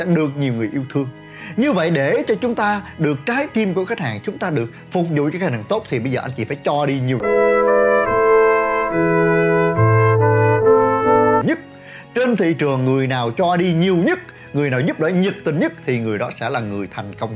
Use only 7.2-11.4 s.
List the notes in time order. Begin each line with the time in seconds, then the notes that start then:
7.20 G#3 E4 B4 E5
7.66 D5
8.05 A3 A4 C5
8.91 E3 G#4 B4
9.74 A2 A4 C5
10.18 D4 B4
10.60 A3 C4 A4
11.03 B3 D4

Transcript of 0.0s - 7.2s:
được nhiều người yêu thương. Như vậy để cho chúng ta được trái tim của khách hàng, chúng ta được phục vụ cho khách hàng tốt thì bây giờ anh chị phải cho đi nhiều